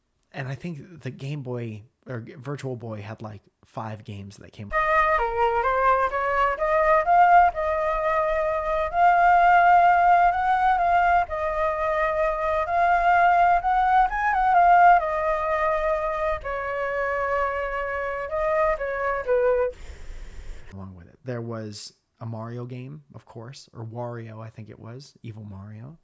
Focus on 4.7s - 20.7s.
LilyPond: \new Staff \with { instrumentName = "flute" } { \time 4/4 \tempo 4 = 128 dis''4 ais'4 c''4 cis''4 | dis''4 f''4 dis''2~ | dis''4 f''2. | fis''4 f''4 dis''2~ |
dis''4 f''2 fis''4 | gis''8 fis''8 f''4 dis''2~ | dis''4 cis''2.~ | cis''4 dis''4 cis''4 b'4 | }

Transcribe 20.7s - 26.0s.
along with it. There was a Mario game, of course, or Wario, I think it was Evil Mario.